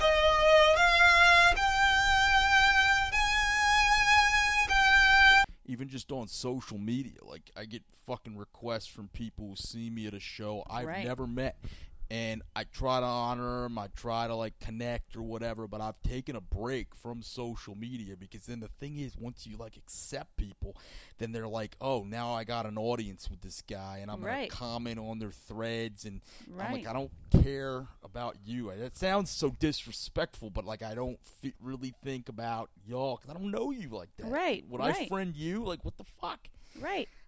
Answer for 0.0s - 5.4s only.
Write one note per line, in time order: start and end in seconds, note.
0.00 0.76 D#5
0.76 1.54 F5
1.56 3.12 G5
3.12 4.68 G#5
4.69 5.44 G5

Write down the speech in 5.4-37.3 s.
even just on social media. Like I get fucking requests from people who see me at a show I've Right. never met. And I try to honor them, I try to like connect or whatever, but I've taken a break from social media because then the thing is, once you like accept people, then they're like, oh, now I got an audience with this guy, and I'm Right. gonna comment on their threads, and Right. I'm like, I don't care about you. That sounds so disrespectful, but like I don't f- really think about y'all because I don't know you like that. Right, Would I friend you? Like what the fuck? right.